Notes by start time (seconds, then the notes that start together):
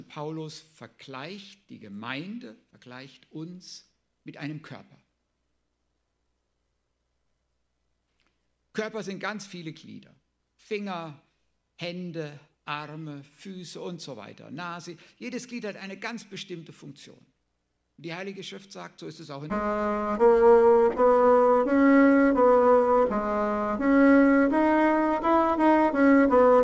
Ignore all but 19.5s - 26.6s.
19.50 G#3
20.18 A#3
20.95 B3
21.65 C#4
22.34 B3
23.09 G#3
23.78 C#4
24.50 D#4
25.22 E4
25.57 D#4
25.93 C#4
26.29 B3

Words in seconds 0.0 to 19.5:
Paulus vergleicht die Gemeinde, vergleicht uns mit einem Körper. Körper sind ganz viele Glieder. Finger, Hände, Arme, Füße und so weiter, Nase. Jedes Glied hat eine ganz bestimmte Funktion. Die Heilige Schrift sagt, so ist es auch in